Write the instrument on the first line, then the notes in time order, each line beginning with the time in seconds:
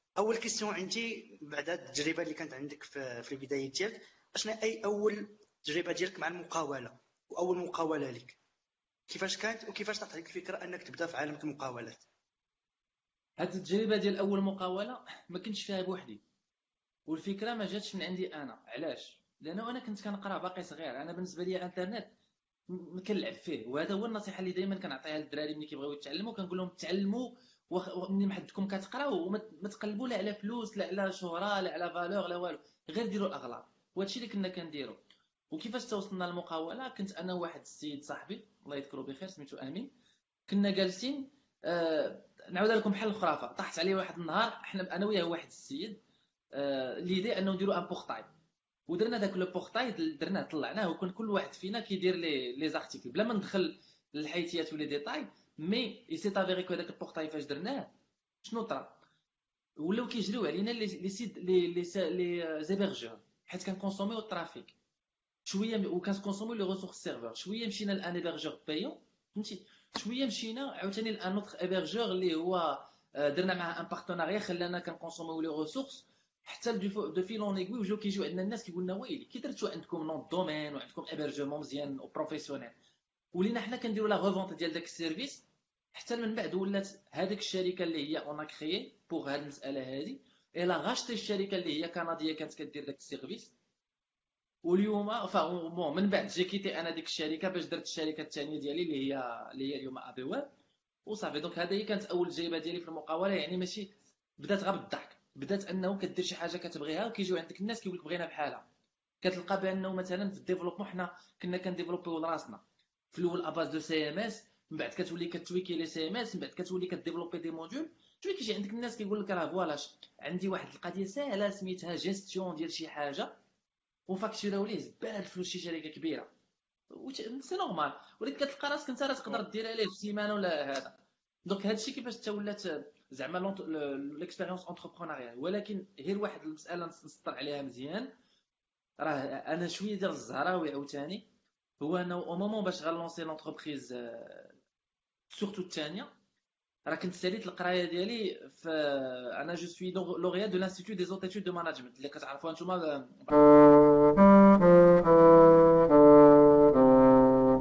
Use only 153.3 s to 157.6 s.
bassoon
153.30 D3
154.16 G3
154.59 F3
155.03 E3
155.88 D3
156.72 C3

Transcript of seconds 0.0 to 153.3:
أول question عندي بعد التجربة اللي كانت عندك في, البداية ديالك اشنا أي أول تجربة ديالك مع المقاولة واول مقاولة لك؟ كيفاش كانت وكيفاش طاحت عليك الفكرة أنك تبدا في عالم المقاولات؟ هاد التجربة ديال أول مقاولة ما كنتش فيها بوحدي. والفكرة ما جاتش من عندي أنا. علاش؟ لأنه أنا كنت كنقرأ باقي صغير. أنا بالنسبة لي الانترنت كنلعب فيه. وهذا هو النصيحة اللي دائما كنعطيها للدراري ملي كيبغيو يتعلموا. كنقول لهم تعلموا ما حدكم كتقراو ما تقلبوا لا على فلوس لا على شهرة لا على فالور لا والو. غير ديروا الأغلاط. وهادشي اللي كنا كنديرو وكيفاش توصلنا للمقاولة؟ كنت أنا واحد السيد صاحبي الله يذكره بخير سميتو أمين. كنا جالسين آه نعاود لكم بحال الخرافة. طاحت عليه واحد النهار إحنا أنا وياه واحد السيد آه l'idée أنه نديرو un portail ودرنا داك le portail درناه طلعناه وكان كل واحد فينا كيدير les les articles. بلا ما ندخل للحيتيات و les détails mais il s'est avéré que داك ال portail فاش درناه شنو طرا؟ ولاو كيجريو علينا les sites les les les hébergeurs حيت كنكونسوميو ال trafic شوية وكنكونسوميو les ressources serveur شوية مشينا ل un hébergeur payant فهمتي؟ شوية مشينا عاوتاني ل un autre hébergeur اللي هو درنا معاه un partenariat خلانا كنكونسوميو les ressources حتى de fil en aiguille وجاو كيجيو عندنا الناس كيقول لنا ويلي كي درتو عندكم nom de domaine وعندكم hébergement مزيان و professionnel ولينا حنا كنديرو la revente ديال داك ال service حتى من بعد ولات هذيك الشركة اللي هي on crée pour هاد المسألة هادي elle a racheté الشركة اللي هي كندية كانت كدير داك ال service. واليوم bon من بعد j'ai quitté أنا ديك الشركة باش درت الشركة الثانية ديالي اللي هي اللي هي اليوم ابي ويب وصافي donc هذه كانت أول تجربه ديالي في المقاولة يعني ماشي بدات غير بالضحك. بدات انه كدير شي حاجة كتبغيها وكيجيو عندك الناس كيقول لك بغينا بحالها. كتلقى بانه مثلا في ال développement حنا كنا كنديفلوبيو لراسنا. في الأول à base de CMS من بعد كتولي كتويكي les CMS من بعد كتولي كديفلوبي des modules. شوية كيجي عندك الناس كيقول لك راه voilà عندي واحد القضية ساهلة سميتها جيستيون ديال شي حاجة. وفاكتوراو ليه زبال الفلوس شي شركة كبيرة. c'est normal ولكن كتلقى راسك أنت راه تقدر دير عليه في سيمانه ولا هذا. donc هادشي كيفاش حتى ولات زعما l'expérience entrepreneuriale ولكن غير واحد المسألة نسطر عليها مزيان. راه أنا شوية ديال الزهراوي عاوتاني. هو أنه au moment باش غنلونسي l'entreprise surtout الثانية راه كنت ساليت القراية ديالي في أنا je suis lauréat de l'Institut des Hautes Études de Management اللي كتعرفوها نتوما ب